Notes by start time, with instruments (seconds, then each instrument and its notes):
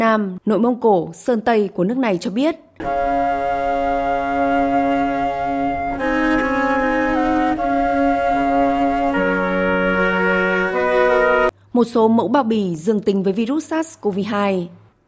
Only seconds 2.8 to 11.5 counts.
2.80 bassoon C#3, cello C#4, trumpet G#4, flute F5
5.97 bassoon C4, cello D#4, flute G#5
6.41 cello C#4
6.80 cello D#4
7.14 flute F#5
7.56 bassoon C#4, cello C#4, flute F5
8.33 bassoon C#3
9.12 bassoon F#3, trumpet A#4, flute C#5
9.94 cello F#4
10.71 bassoon B3, trumpet B4, flute D#5
11.09 trumpet A#4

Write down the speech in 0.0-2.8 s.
Nam, Nội Mông Cổ, Sơn Tây của nước này cho biết